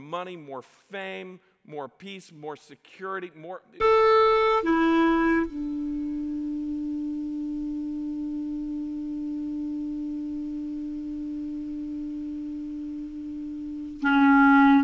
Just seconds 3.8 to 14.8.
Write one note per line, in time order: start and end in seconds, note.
3.80 4.63 A4
4.63 5.46 E4
5.46 14.00 D4
14.01 14.83 C#4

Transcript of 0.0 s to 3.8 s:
money, more fame, more peace, more security, more